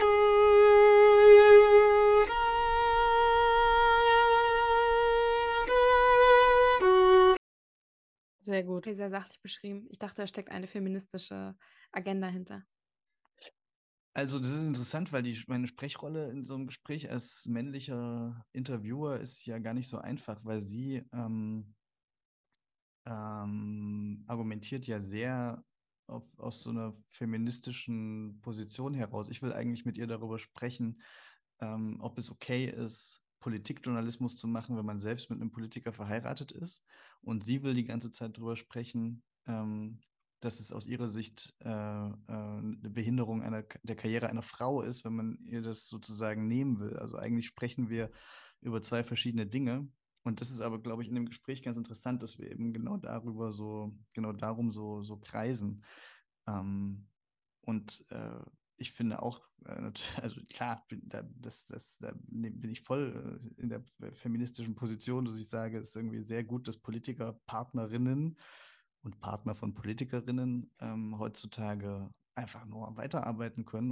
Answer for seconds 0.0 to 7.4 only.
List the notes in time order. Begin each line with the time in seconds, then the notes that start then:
0.00 G#4
2.27 A#4
5.68 B4
6.80 F#4